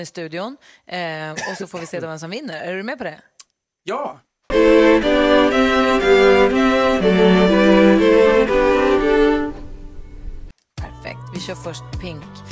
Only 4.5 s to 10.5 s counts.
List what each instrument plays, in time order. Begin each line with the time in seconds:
4.50 cello A3, viola E4, violin A4 C5
5.02 cello B3, viola D4, violin G4 D5
5.50 cello C4, viola C4, violin E5
6.00 viola G3, cello B3, violin F5
6.50 cello C4, viola C4, violin E5
6.99 cello F#3, viola A3, violin A4 D5
7.48 cello G3, viola E4, violin B4
7.98 cello A3, violin A4 C5
8.24 viola D4
8.35 viola C4
8.46 cello B3, viola D4, violin G4 B4
8.73 cello C4
9.00 cello D4, violin A4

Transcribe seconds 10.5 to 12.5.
Perfekt. Vi kör först Pink.